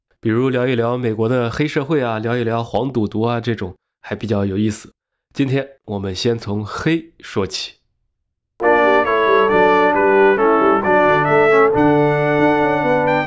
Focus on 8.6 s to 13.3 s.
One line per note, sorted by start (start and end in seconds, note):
8.60 9.04 A#3
8.60 9.05 D4
8.60 8.82 F4
8.60 9.04 D5
8.82 9.05 G4
9.04 9.26 A3
9.04 9.49 E4
9.04 9.94 A4
9.04 9.48 C#5
9.26 9.48 G3
9.48 9.94 F#3
9.48 10.36 D4
9.48 9.93 D5
9.94 10.36 G3
9.94 10.39 G4
9.94 10.37 B4
10.36 10.58 A3
10.36 10.80 C#4
10.36 10.81 E4
10.36 10.82 A4
10.60 10.82 G3
10.81 11.06 F#3
10.81 11.50 D4
10.81 11.26 F#4
10.81 11.24 D5
11.06 11.28 D3
11.24 11.72 A3
11.24 12.82 A4
11.24 11.69 E5
11.50 11.72 C#4
11.73 12.38 D3
11.73 13.26 D4
11.73 13.06 F#5
12.38 12.60 D4
12.60 12.82 C#4
12.82 13.26 B3
12.82 13.26 B4
13.06 13.26 G5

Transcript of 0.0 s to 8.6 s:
比如聊一聊美国的黑社会啊，聊一聊黄赌毒啊，这种还比较有意思。今天我们先从黑说起。